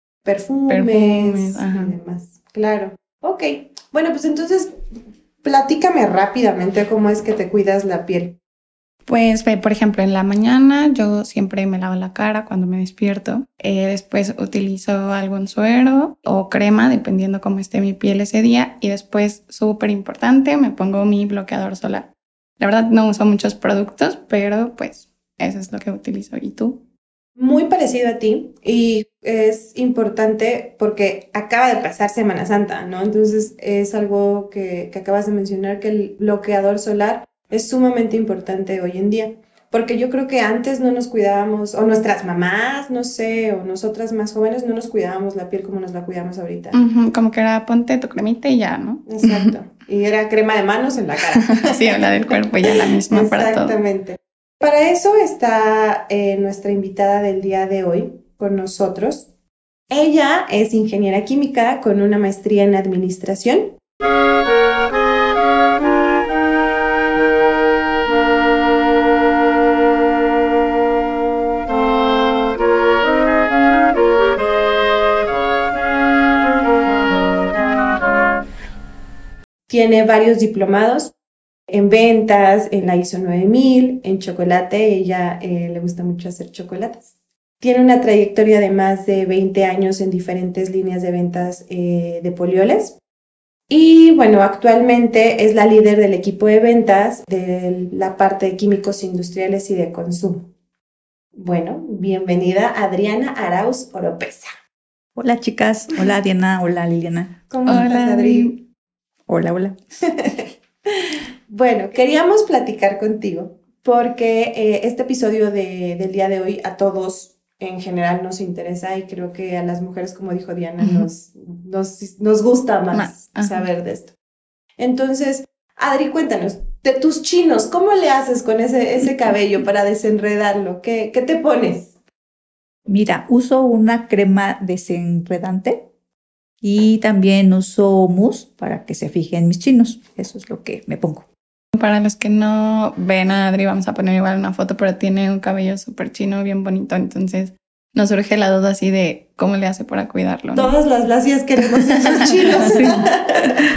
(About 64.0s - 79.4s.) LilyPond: <<
  \new Staff \with { instrumentName = "flute" } { \time 4/4 \tempo 4 = 133 f''4 fis''4 gis''4 f''4 | gis''4 g''2.~ | g''4 f''2.~ | f''1~ |
f''2. cis''4 | dis''4 f''4 cis''4 dis''4~ | dis''4 f''2.~ | f''4 dis''2 cis''4 | }
  \new Staff \with { instrumentName = "oboe" } { \time 4/4 cis''2 dis''4 cis''4 | ais'1~ | ais'1~ | ais'1~ |
ais'4 c''2 ais'4~ | ais'8 gis'4. ais'4 c''4~ | c''4 cis''4 gis'2 | ais'2 gis'8 fis'8 f'4 | }
  \new Staff \with { instrumentName = "clarinet" } { \time 4/4 gis'4 ais'4 gis'2 | f'4 dis'2.~ | dis'4 d'2.~ | d'1~ |
d'4 c'2 f'4 | dis'4 cis'8 dis'8 f'8 g'8 gis'4~ | gis'2 cis'2~ | cis'2 c'4 gis4 | }
  \new Staff \with { instrumentName = "bassoon" } { \time 4/4 cis'4 ais4 c'4 cis'4 | d'4 dis'2 dis4~ | dis4 ais2.~ | ais1~ |
ais4 a2 ais4 | c'4 cis'4 ais4 gis4~ | gis4 cis4 cis'4. c'8 | ais8 gis8 fis4 gis4 cis4 | }
>>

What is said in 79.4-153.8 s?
Tiene varios diplomados en ventas, en la ISO 9000, en chocolate. Ella eh, le gusta mucho hacer chocolates. Tiene una trayectoria de más de 20 años en diferentes líneas de ventas eh, de polioles. Y bueno, actualmente es la líder del equipo de ventas de la parte de químicos industriales y de consumo. Bueno, bienvenida Adriana Arauz Oropesa. Hola chicas, hola Diana, hola Liliana. ¿Cómo estás Adri? Hola, hola. bueno, queríamos platicar contigo porque eh, este episodio del día de hoy a todos en general nos interesa y creo que a las mujeres, como dijo Diana, nos, nos, gusta más, saber de esto. Entonces, Adri, cuéntanos, de tus chinos, ¿cómo le haces con ese, ese cabello para desenredarlo? ¿Qué, ¿Qué te pones? Mira, uso una crema desenredante y también uso mousse para que se fijen mis chinos. Eso es lo que me pongo. Para los que no ven a Adri, vamos a poner igual una foto, pero tiene un cabello súper chino, bien bonito. Entonces nos surge la duda así de cómo le hace para cuidarlo. Todas las lacias queremos esos chinos.